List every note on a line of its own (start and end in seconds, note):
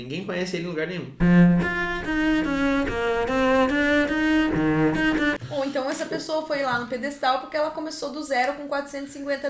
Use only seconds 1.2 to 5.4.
1.20 1.60 F3
1.62 2.04 F4
2.04 2.44 D#4
2.44 2.86 C#4
2.88 3.28 A#3
3.28 3.69 C4
3.69 4.08 D4
4.08 4.50 D#4
4.54 4.95 D#3
4.95 5.16 D#4
5.18 5.36 D4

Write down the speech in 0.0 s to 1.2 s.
Ninguém conhece ele em lugar nenhum.